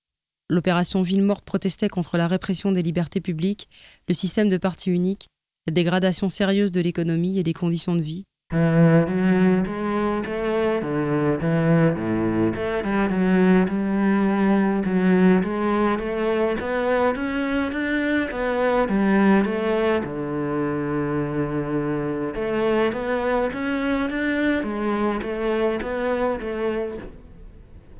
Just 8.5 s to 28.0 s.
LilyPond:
\new Staff \with { instrumentName = "cello" } { \time 4/4 \tempo 4 = 104 e4 fis4 gis4 a4 | d4 e4 a,4 a8 g8 | fis4 g2 fis4 | gis4 a4 b4 cis'4 |
d'4 b4 g4 a4 | d1 | a4 b4 cis'4 d'4 | gis4 a4 b4 a4 | }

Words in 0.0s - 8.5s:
L'opération Ville morte protestait contre la répression des libertés publiques, le système de parti unique, la dégradation sérieuse de l'économie et des conditions de vie,